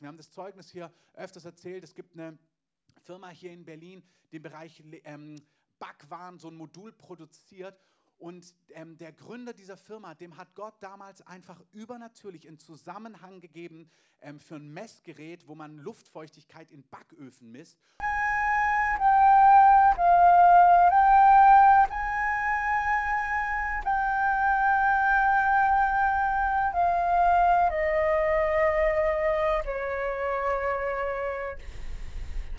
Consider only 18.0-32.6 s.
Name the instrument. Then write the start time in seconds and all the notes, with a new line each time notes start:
flute
18.00 G#5
18.98 G5
19.97 F5
20.89 G5
21.89 G#5
23.84 G5
26.73 F5
27.70 D#5
29.65 C#5